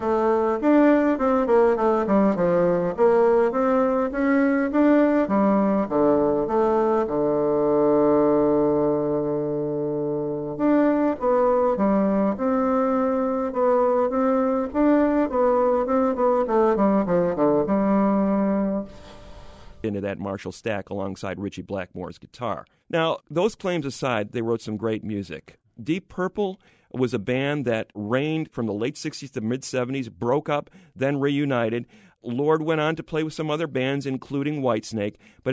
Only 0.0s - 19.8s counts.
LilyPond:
\new Staff \with { instrumentName = "bassoon" } { \time 4/4 \tempo 4 = 102 a4 d'4 c'8 ais8 a8 g8 | f4 ais4 c'4 cis'4 | d'4 g4 d4 a4 | d1~ |
d2 d'4 b4 | g4 c'2 b4 | c'4 d'4 b4 c'8 b8 | a8 g8 f8 d8 g2 | }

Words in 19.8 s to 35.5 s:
into that Marshall stack alongside Ritchie Blackmore's guitar. Now, those claims aside, they wrote some great music. Deep Purple was a band that reigned from the late 60s to mid 70s, broke up, then reunited. Lord went on to play with some other bands, including Whitesnake, but